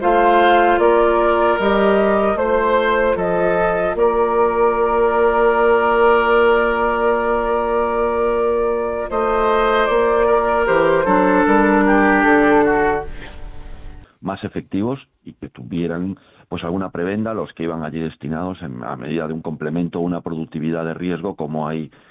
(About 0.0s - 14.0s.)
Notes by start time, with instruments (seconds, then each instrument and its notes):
0.00 bassoon A3, clarinet F4, oboe C5, flute F5
0.78 bassoon A#3, oboe A#4, flute D5
1.59 bassoon G3, clarinet G4, flute D#5
2.35 bassoon A3, clarinet F4, flute C5, oboe C5
3.15 bassoon F3, oboe A4, flute D#5
3.94 bassoon A#3, oboe A#4, flute D5
9.10 bassoon A3, oboe C5, flute D#5
9.86 bassoon A#3, flute D5
10.26 oboe A#4
10.64 bassoon E3, clarinet G4, flute C5
11.04 bassoon F#3, clarinet D4, oboe A4
11.46 bassoon G3, flute A#4
11.86 oboe G4
12.23 bassoon D3, flute A4
12.64 oboe F#4